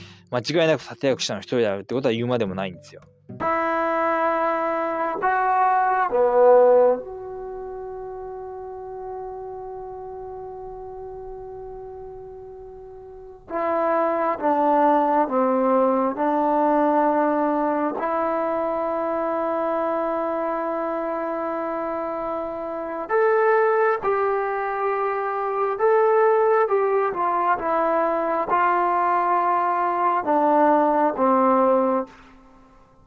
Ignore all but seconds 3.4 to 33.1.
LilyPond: \new Staff \with { instrumentName = "trombone" } { \time 4/4 \tempo 4 = 67 e'2 fis'4 b4 | fis'1~ | fis'2.~ fis'16 e'8.~ | e'16 d'4 c'4 d'4.~ d'16~ |
d'16 e'2.~ e'8.~ | e'2 a'4 g'4~ | g'4 a'4 g'8 f'8 e'4 | f'2 d'4 c'4 | }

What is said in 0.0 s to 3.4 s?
間違いなく立役者の一人であるってことは言うまでもないんですよ。